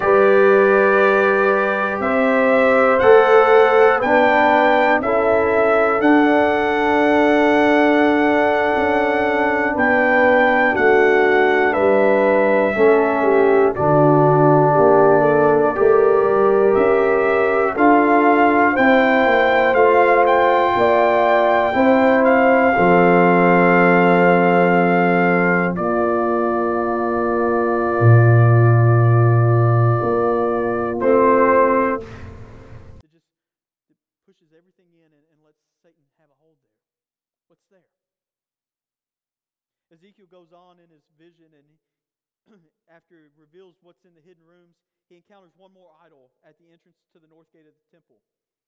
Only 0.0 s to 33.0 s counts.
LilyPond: <<
  \new Staff \with { instrumentName = "trumpet" } { \time 4/4 \tempo 4 = 60 d''2 e''4 fis''4 | g''4 e''4 fis''2~ | fis''4.~ fis''16 g''4 fis''4 e''16~ | e''4.~ e''16 d''2~ d''16~ |
d''8. e''4 f''4 g''4 f''16~ | f''16 g''2 f''4.~ f''16~ | f''4.~ f''16 d''2~ d''16~ | d''2. c''4 | }
  \new Staff \with { instrumentName = "horn" } { \time 4/4 b'2 c''2 | b'4 a'2.~ | a'4.~ a'16 b'4 fis'4 b'16~ | b'8. a'8 g'8 fis'4 g'8 a'8 ais'16~ |
ais'4.~ ais'16 a'4 c''4~ c''16~ | c''8. d''4 c''4 a'4~ a'16~ | a'4.~ a'16 f'2~ f'16~ | f'1 | }
  \new Staff \with { instrumentName = "trombone" } { \time 4/4 g'2. a'4 | d'4 e'4 d'2~ | d'1~ | d'8. cis'4 d'2 g'16~ |
g'4.~ g'16 f'4 e'4 f'16~ | f'4.~ f'16 e'4 c'4~ c'16~ | c'4.~ c'16 ais2~ ais16~ | ais2. c'4 | }
  \new Staff \with { instrumentName = "tuba" } { \time 4/4 g2 c'4 a4 | b4 cis'4 d'2~ | d'8. cis'4 b4 a4 g16~ | g8. a4 d4 ais4 a16~ |
a16 g8 cis'4 d'4 c'8 ais8 a16~ | a8. ais4 c'4 f4~ f16~ | f4.~ f16 ais2~ ais16 | ais,2 ais4 a4 | }
>>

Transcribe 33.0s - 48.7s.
that just that pushes everything in and, and lets Satan have a hold there? What's there? Ezekiel goes on in his vision and he, after he reveals what's in the hidden rooms, he encounters one more idol at the entrance to the north gate of the temple.